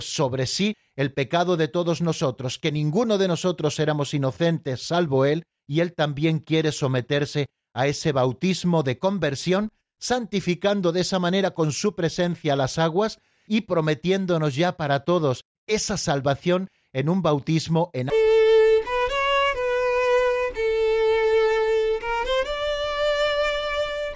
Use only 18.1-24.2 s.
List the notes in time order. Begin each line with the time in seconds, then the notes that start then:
18.10 A4
18.85 B4
19.09 C#5
19.54 B4
20.55 A4
22.01 A#4
22.25 C5
22.44 D5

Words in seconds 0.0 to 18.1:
sobre sí el pecado de todos nosotros, que ninguno de nosotros éramos inocentes salvo Él, y Él también quiere someterse a ese bautismo de conversión, santificando de esa manera con su presencia las aguas y prometiéndonos ya para todos esa salvación en un bautismo en